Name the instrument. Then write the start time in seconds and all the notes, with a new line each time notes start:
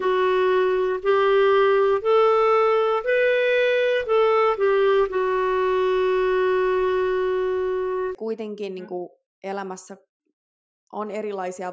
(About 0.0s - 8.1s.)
clarinet
0.00 F#4
1.02 G4
2.01 A4
3.04 B4
4.05 A4
4.57 G4
5.09 F#4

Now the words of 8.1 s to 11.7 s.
kuitenkin mm. niin kuin, elämässä on erilaisia